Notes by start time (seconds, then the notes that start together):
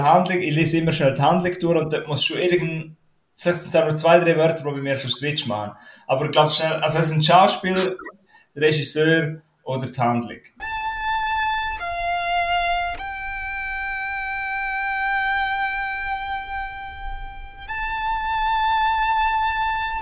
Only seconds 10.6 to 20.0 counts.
10.60 A5
11.79 F5
12.98 G5
17.67 A5